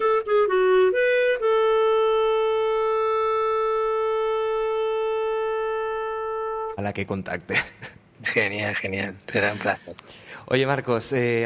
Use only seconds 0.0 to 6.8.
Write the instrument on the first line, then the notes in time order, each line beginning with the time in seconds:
clarinet
0.00 A4
0.26 G#4
0.47 F#4
0.92 B4
1.39 A4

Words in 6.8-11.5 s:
a la que contacte. Genial, genial, será un placer. Oye Marcos, eh,